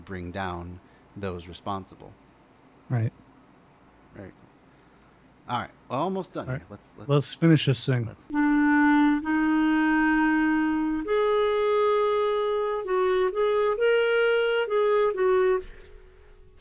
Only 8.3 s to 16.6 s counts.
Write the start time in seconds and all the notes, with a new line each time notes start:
8.30 D4
9.21 D#4
11.04 G#4
12.85 F#4
13.31 G#4
13.77 A#4
14.67 G#4
15.13 F#4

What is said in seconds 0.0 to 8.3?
bring down those responsible? Right. Very cool. All right, well, almost done All right. Let's let's Let's finish this thing. let's